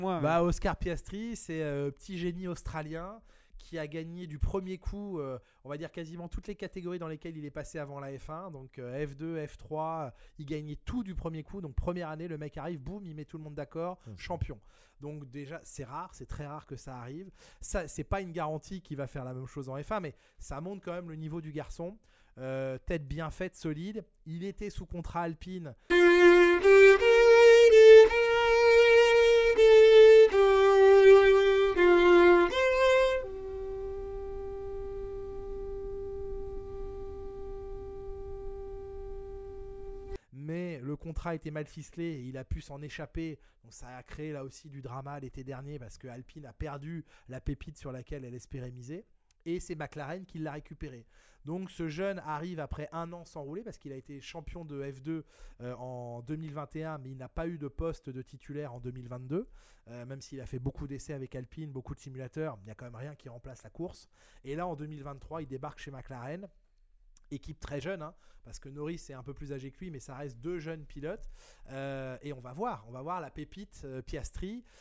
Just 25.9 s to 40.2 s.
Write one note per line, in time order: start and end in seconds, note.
25.90 26.59 F4
26.62 26.99 G4
26.99 27.69 A#4
27.69 28.06 A4
28.09 29.55 A#4
29.56 30.29 A4
30.31 31.75 G4
31.75 32.49 F4
32.51 33.22 C5
33.22 40.16 G4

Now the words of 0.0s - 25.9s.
moi. Bah, Oscar Piastri, c'est euh, petit génie australien qui a gagné du premier coup, euh, on va dire quasiment toutes les catégories dans lesquelles il est passé avant la F1. Donc euh, F2, F3, euh, il gagnait tout du premier coup. Donc première année, le mec arrive, boum, il met tout le monde d'accord, champion. Donc déjà, c'est rare, c'est très rare que ça arrive. Ça, c'est pas une garantie qu'il va faire la même chose en F1, mais ça montre quand même le niveau du garçon. Euh, tête bien faite, solide. Il était sous contrat Alpine,